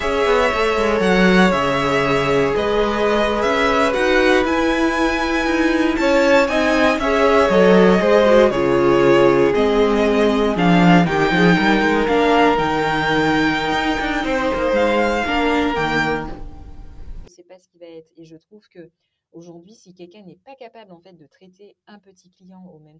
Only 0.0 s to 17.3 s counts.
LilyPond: <<
  \new Staff \with { instrumentName = "violin" } { \time 4/4 \tempo 4 = 118 e''2 fis''4 e''4~ | e''4 dis''4.~ dis''16 e''4 fis''16~ | fis''8. gis''2. a''16~ | a''8. gis''4 e''4 dis''4~ dis''16~ |
dis''8. cis''2 dis''4~ dis''16~ | dis''8. f''4 g''2 f''16~ | f''8. g''2.~ g''16~ | g''4 f''2 g''4 | }
  \new Staff \with { instrumentName = "violin" } { \time 4/4 cis''1~ | cis''4 b'2.~ | b'2.~ b'8. cis''16~ | cis''8. dis''4 cis''2 c''16~ |
c''8. gis'2.~ gis'16~ | gis'4.~ gis'16 g'8 gis'8 ais'4~ ais'16~ | ais'1 | c''2 ais'2 | }
  \new Staff \with { instrumentName = "viola" } { \time 4/4 gis'4 a'2 gis'4~ | gis'2.~ gis'8. fis'16~ | fis'8. e'2.~ e'16~ | e'8. dis'4 gis'4 a'4 gis'16~ |
gis'16 fis'8 f'2 c'4~ c'16~ | c'8. d'4 dis'2 d'16~ | d'8. dis'2.~ dis'16~ | dis'2 d'4 ais4 | }
  \new Staff \with { instrumentName = "cello" } { \time 4/4 cis'8 b8 a8 gis8 fis4 cis4~ | cis4 gis4.~ gis16 cis'4 dis'16~ | dis'8. e'2 dis'4 cis'16~ | cis'8. c'4 cis'4 fis4 gis16~ |
gis8. cis2 gis4~ gis16~ | gis8. f4 dis8 f8 g8 gis8 ais16~ | ais8. dis2~ dis16 dis'8 d'8 | c'8 ais8 gis4 ais4 dis4 | }
>>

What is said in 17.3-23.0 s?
sait pas ce qu'il va être. Et je trouve que aujourd'hui, si quelqu'un n'est pas capable en fait de traiter un petit client au même